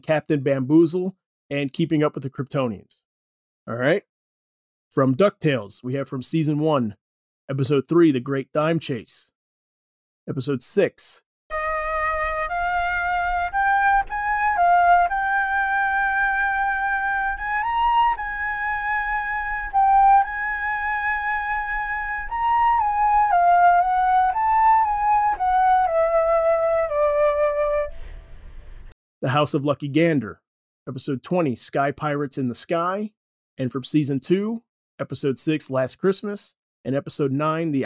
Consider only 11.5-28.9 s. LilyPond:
\new Staff \with { instrumentName = "flute" } { \time 4/4 \tempo 4 = 117 dis''2 f''2 | g''4 gis''4 f''4 g''4~ | g''2.~ g''8 gis''8 | ais''4 gis''2. |
g''4 gis''2.~ | gis''4 ais''4 gis''4 f''4 | fis''4 a''4 gis''4 fis''4 | e''2 d''2 | }